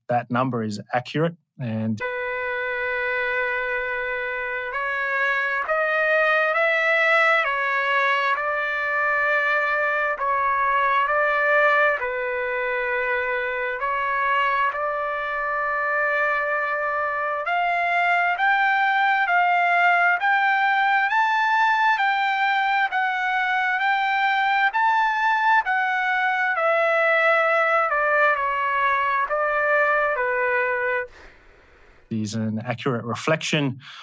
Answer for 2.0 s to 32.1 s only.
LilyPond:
\new Staff \with { instrumentName = "trumpet" } { \time 4/4 \tempo 4 = 66 b'2. cis''4 | dis''4 e''4 cis''4 d''4~ | d''4 cis''4 d''4 b'4~ | b'4 cis''4 d''2~ |
d''4 f''4 g''4 f''4 | g''4 a''4 g''4 fis''4 | g''4 a''4 fis''4 e''4~ | e''8 d''8 cis''4 d''4 b'4 | }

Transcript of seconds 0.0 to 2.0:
that number is accurate and